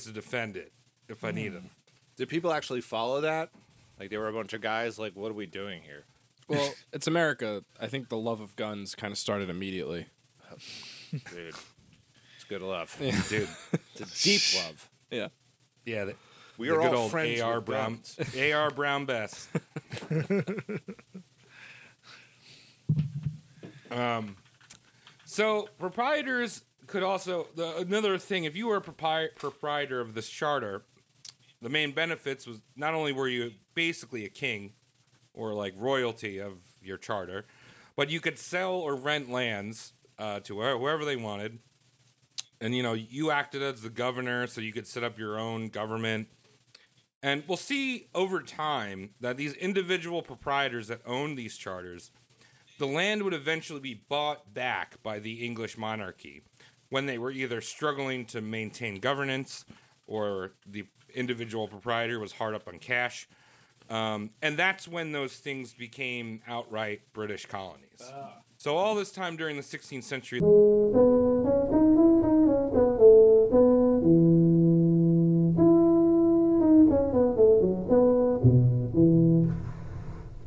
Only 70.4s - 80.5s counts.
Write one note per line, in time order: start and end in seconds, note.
70.40 70.92 G#3
70.93 71.44 B3
71.44 71.70 C#4
71.72 71.96 D#4
71.96 72.22 E4
72.22 72.46 D#4
72.46 72.72 C#4
72.74 72.98 B3
72.98 73.49 A3
73.51 74.02 B3
74.02 75.57 E3
75.57 76.60 E4
76.60 76.86 D#4
76.89 77.13 C#4
77.13 77.36 B3
77.36 77.61 A3
77.61 77.86 F#3
77.88 78.40 B3
78.42 78.93 B2
78.93 79.45 E3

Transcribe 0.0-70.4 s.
to defend it if I need them. Did people actually follow that? Like they were a bunch of guys. Like, what are we doing here? Well, it's America. I think the love of guns kind of started immediately. Dude, it's good love. Yeah. Dude, It's a deep love. Yeah. yeah, the, We the are good all old friends AR with Brown, guns. AR Brown Bess. um, so proprietors could also the, another thing. If you were a propri- proprietor of this charter, the main benefits was not only were you basically a king or like royalty of your charter, but you could sell or rent lands uh, to whoever they wanted. And you know, you acted as the governor, so you could set up your own government. And we'll see over time that these individual proprietors that owned these charters, the land would eventually be bought back by the English monarchy when they were either struggling to maintain governance or the individual proprietor was hard up on cash. Um, and that's when those things became outright British colonies. So all this time during the 16th century,